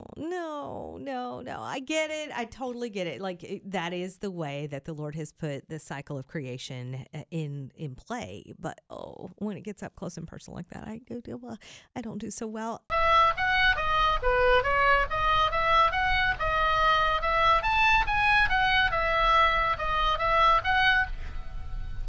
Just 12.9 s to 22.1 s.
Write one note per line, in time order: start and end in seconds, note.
12.90 13.33 E5
13.37 13.76 F#5
13.76 14.18 D#5
14.22 14.63 B4
14.63 15.06 C#5
15.10 15.51 D#5
15.51 15.91 E5
15.91 16.34 F#5
16.39 17.21 D#5
17.21 17.62 E5
17.62 18.05 A5
18.06 18.49 G#5
18.49 18.91 F#5
18.91 19.76 E5
19.77 20.18 D#5
20.18 20.61 E5
20.64 21.06 F#5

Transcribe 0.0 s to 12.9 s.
Oh, No, no, no. I get it. I totally get it. Like it, that is the way that the Lord has put the cycle of creation uh, in in play. But oh, when it gets up close and personal like that, I do, do well. I don't do so well.